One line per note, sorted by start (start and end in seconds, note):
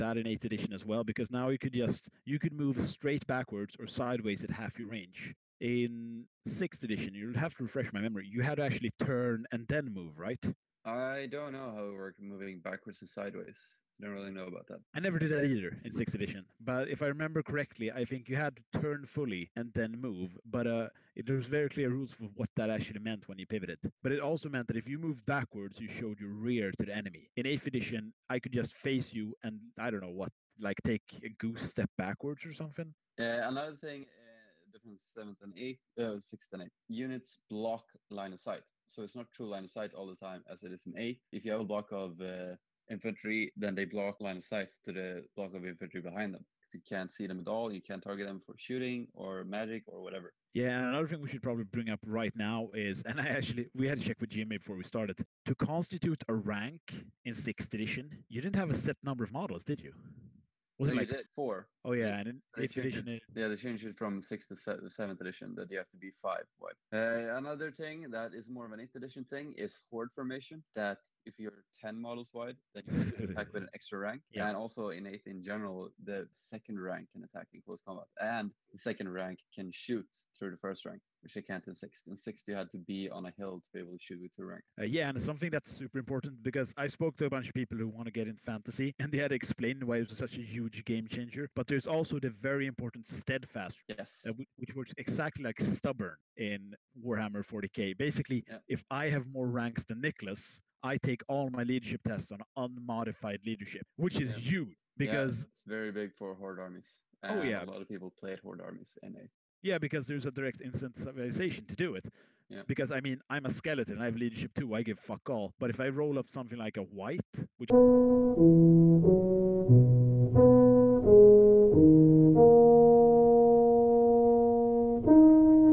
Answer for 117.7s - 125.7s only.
117.70 118.36 B3
118.36 119.02 E3
119.05 119.68 F#3
119.68 120.35 B2
120.35 121.02 B3
121.04 121.71 G#3
121.72 122.34 D#3
122.34 125.01 A#3
125.06 125.72 D#4